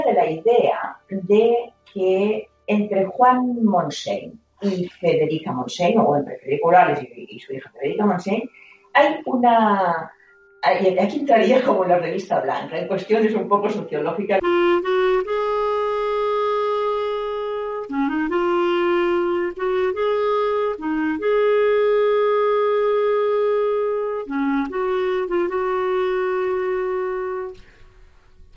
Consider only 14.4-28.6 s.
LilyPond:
\new Staff \with { instrumentName = "clarinet" } { \time 4/4 \tempo 4 = 146 f'4 fis'4 gis'2~ | gis'1~ | gis'8 cis'8 dis'8 f'2~ f'8~ | f'8 fis'4 gis'2 dis'8~ |
dis'8 gis'2.~ gis'8~ | gis'1 | cis'4 fis'4. f'8 fis'4~ | fis'1 | }